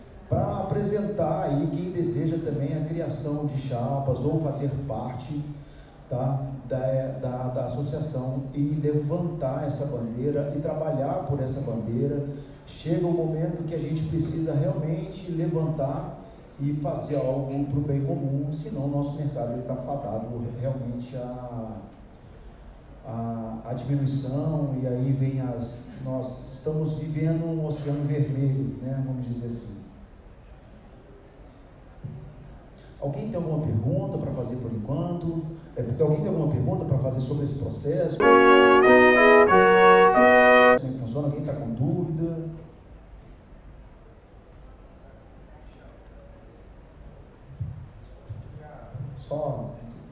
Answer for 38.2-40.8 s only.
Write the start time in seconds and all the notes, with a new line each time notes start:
38.20 A#3 C#4 F#4 C#5
38.81 B3 D#4 D#5
39.15 E4 G#4
39.46 F#3 F#4 A#4 C#5
40.14 B3 B4 D#5